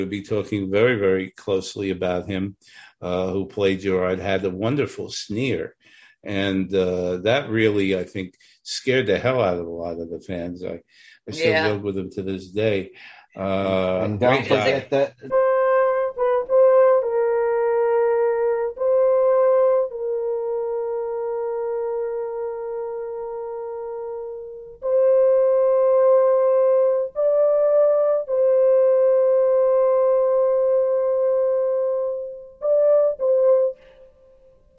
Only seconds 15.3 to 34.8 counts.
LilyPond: \new Staff \with { instrumentName = "horn" } { \time 4/4 \tempo 4 = 104 c''4. b'8 c''4 ais'4~ | ais'2 c''2 | ais'1~ | ais'1~ |
ais'8 c''2.~ c''8~ | c''8 d''2 c''4.~ | c''1~ | c''2 d''4 c''4 | }